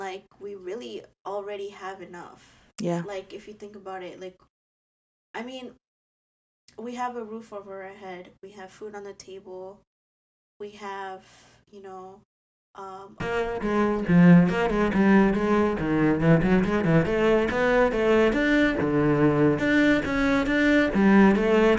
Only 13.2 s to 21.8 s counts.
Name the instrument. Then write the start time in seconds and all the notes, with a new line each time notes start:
cello
13.20 A#3
13.61 G#3
14.08 F3
14.49 A#3
14.70 G#3
14.94 G3
15.33 G#3
15.79 D#3
16.20 E3
16.42 F#3
16.64 G#3
16.84 E3
17.05 A3
17.50 B3
17.91 A3
18.32 D4
18.80 D3
19.59 D4
20.05 C#4
20.46 D4
20.94 G3
21.35 A3